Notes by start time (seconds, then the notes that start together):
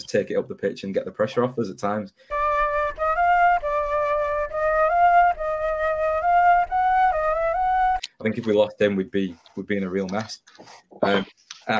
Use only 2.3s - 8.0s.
2.30 D5
2.97 D#5
3.15 F5
3.62 D5
4.50 D#5
4.89 F5
5.36 D#5
6.21 F5
6.69 F#5
7.12 D#5
7.34 E5
7.53 F#5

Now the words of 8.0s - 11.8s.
I think if we lost him, we'd be we'd be in a real mess. Um, I